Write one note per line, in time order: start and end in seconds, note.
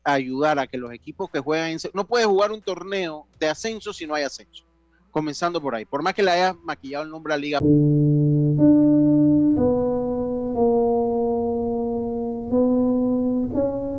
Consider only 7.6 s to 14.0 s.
7.60 8.58 D3
8.58 9.56 D4
9.57 10.55 B3
10.55 12.50 A#3
12.50 13.49 B3
13.53 13.98 C#4